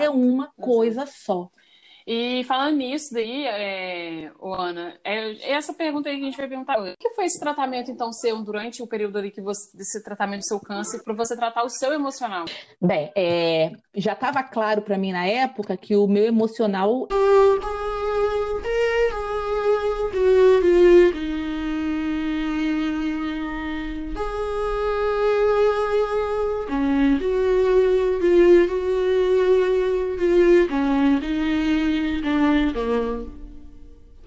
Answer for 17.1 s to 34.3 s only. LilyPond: \new Staff \with { instrumentName = "viola" } { \time 4/4 \tempo 4 = 119 g'4 gis'2 ais'4 | gis'2 fis'4 f'4 | dis'1~ | dis'2 gis'2~ |
gis'2. cis'4 | fis'2 f'4 fis'4~ | fis'2 f'4 cis'4 | dis'2 d'4 ais4 | }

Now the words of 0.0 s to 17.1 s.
é uma Exato. coisa só. E falando nisso daí, é, Ana, é, essa pergunta aí que a gente vai perguntar O que foi esse tratamento, então, seu durante o período ali que você, desse tratamento do seu câncer, para você tratar o seu emocional? Bem, é, já estava claro para mim na época que o meu emocional